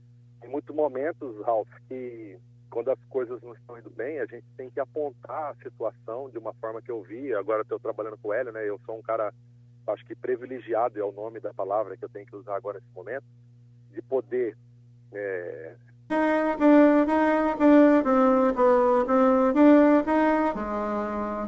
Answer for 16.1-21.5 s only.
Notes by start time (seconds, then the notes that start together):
16.10 D#4
16.59 D4
17.06 D#4
17.58 D4
18.04 C4
18.55 B3
19.07 C4
19.54 D4
20.06 D#4
20.54 G#3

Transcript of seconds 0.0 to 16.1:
Em muitos momentos, Ralph, que quando as coisas não estão indo bem, a gente tem que apontar a situação de uma forma que eu vi. Agora estou trabalhando com o Hélio, né? Eu sou um cara, acho que privilegiado é o nome da palavra que eu tenho que usar agora nesse momento, de poder. É...